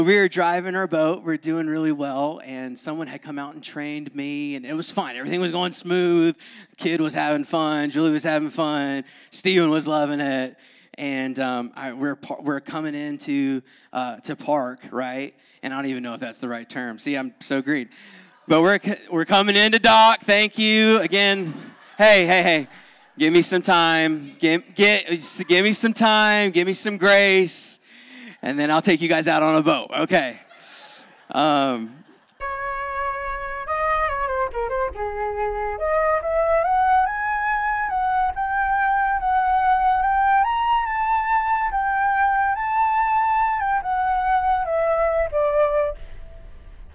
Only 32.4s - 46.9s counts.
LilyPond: \new Staff \with { instrumentName = "flute" } { \time 4/4 \tempo 4 = 142 cis''2. dis''4 | cis''8 c''8 ais'8 c''8 gis'2 | dis''4 e''4 fis''4 gis''4~ | gis''4 fis''4 g''2 |
fis''2 g''4 ais''4 | a''2 g''2 | a''2~ a''8 g''8 fis''4~ | fis''4 e''4. d''4. | }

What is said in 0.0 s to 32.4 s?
we were driving our boat. We are doing really well, and someone had come out and trained me, and it was fine. Everything was going smooth. Kid was having fun. Julie was having fun. Steven was loving it. and um, I, we're we're coming into uh, to park, right? And I don't even know if that's the right term. See, I'm so green, but we're we're coming into dock. Thank you again. Hey, hey, hey. Give me some time. Give, get, give me some time. Give me some grace. And then I'll take you guys out on a boat. Okay. Um,